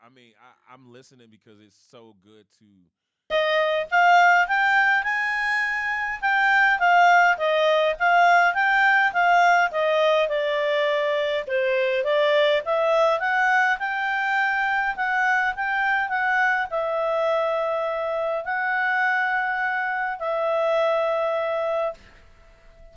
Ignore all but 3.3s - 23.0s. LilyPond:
\new Staff \with { instrumentName = "clarinet" } { \time 4/4 \tempo 4 = 103 dis''4 f''4 g''4 gis''4~ | gis''4 g''4 f''4 dis''4 | f''4 g''4 f''4 dis''4 | d''2 c''4 d''4 |
e''4 fis''4 g''2 | fis''4 g''4 fis''4 e''4~ | e''2 fis''2~ | fis''4 e''2. | }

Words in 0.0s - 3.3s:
I mean, I, I'm listening because it's so good to